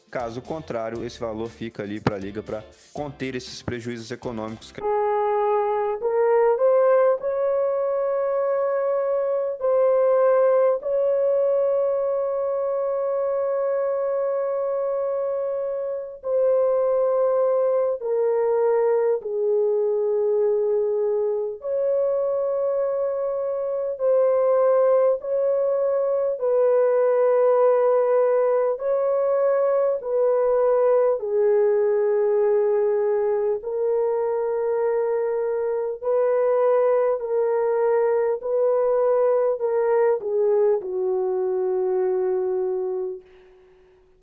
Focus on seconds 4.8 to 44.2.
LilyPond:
\new Staff \with { instrumentName = "horn" } { \time 4/4 \tempo 4 = 50 gis'4 ais'8 c''8 cis''2 | c''4 cis''2.~ | cis''4. c''4. ais'4 | gis'2 cis''2 |
c''4 cis''4 b'2 | cis''4 b'4 gis'2 | ais'2 b'4 ais'4 | b'4 ais'8 gis'8 fis'2 | }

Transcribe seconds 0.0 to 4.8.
Caso contrário, esse valor fica ali para a liga para conter esses prejuízos econômicos que